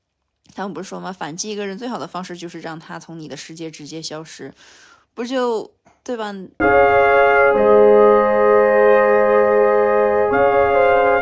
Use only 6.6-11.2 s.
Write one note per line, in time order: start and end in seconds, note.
6.60 7.54 C#4
6.60 11.22 G#4
6.60 7.53 C#5
6.60 7.53 F5
7.53 10.31 G#3
7.53 10.29 C5
7.53 10.32 D#5
10.29 11.22 C#4
10.29 10.74 C#5
10.29 11.22 F5
10.74 11.20 C5